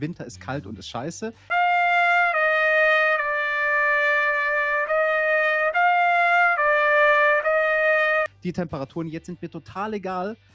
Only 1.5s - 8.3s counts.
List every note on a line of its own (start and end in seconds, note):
1.50 2.33 F5
2.33 3.17 D#5
3.17 4.86 D5
4.87 5.72 D#5
5.73 6.57 F5
6.57 7.41 D5
7.43 8.26 D#5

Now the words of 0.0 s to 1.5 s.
Winter ist kalt und ist scheiße.